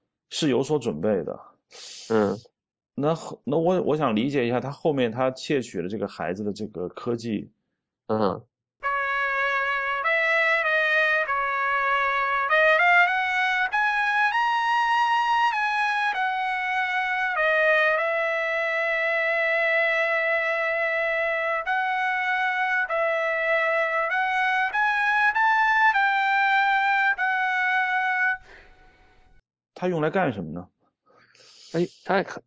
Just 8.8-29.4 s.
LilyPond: \new Staff \with { instrumentName = "trumpet" } { \time 4/4 \tempo 4 = 98 cis''2 e''4 dis''4 | cis''2 dis''8 f''8 fis''4 | gis''4 ais''2 gis''4 | fis''2 dis''4 e''4~ |
e''1~ | e''4 fis''2 e''4~ | e''4 fis''4 gis''4 a''4 | g''2 fis''2 | }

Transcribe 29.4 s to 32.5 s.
他用来干什么呢？哎，他